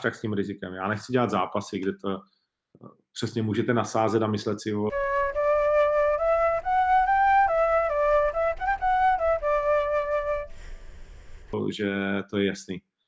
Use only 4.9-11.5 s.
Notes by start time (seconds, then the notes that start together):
4.90 C#5
5.34 D5
6.18 E5
6.63 F#5
7.06 G5
7.47 E5
7.89 D5
8.33 E5
8.59 F#5
8.66 G5
8.79 F#5
9.18 E5
9.41 D5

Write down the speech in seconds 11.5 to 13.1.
že to je jasný.